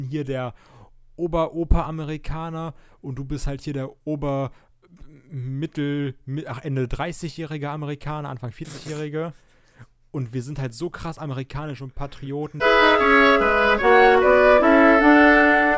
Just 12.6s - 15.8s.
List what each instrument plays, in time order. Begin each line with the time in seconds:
12.60 bassoon E4, clarinet G#4, oboe B4, flute E5
12.80 bassoon D#4
12.99 bassoon C#4, oboe C#5
13.40 bassoon G#3, oboe B4
13.77 bassoon A#3, clarinet F#4, oboe C#5, flute F#5
14.20 bassoon B3, oboe B4, flute D5
14.58 bassoon C#4, clarinet E4, oboe A4, flute E5
15.00 clarinet D4, bassoon D4, flute F#5